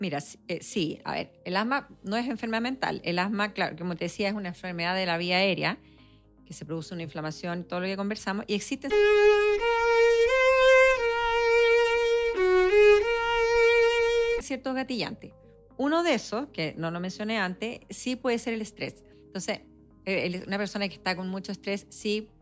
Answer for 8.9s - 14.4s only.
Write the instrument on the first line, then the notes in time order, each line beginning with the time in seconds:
violin
8.90 G#4
9.59 A#4
10.27 C5
10.96 A#4
12.35 F#4
12.69 G#4
13.01 A#4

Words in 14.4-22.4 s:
ciertos gatillantes. Uno de esos, que no lo mencioné antes, sí puede ser el estrés. Entonces, eh, una persona que está con mucho estrés sí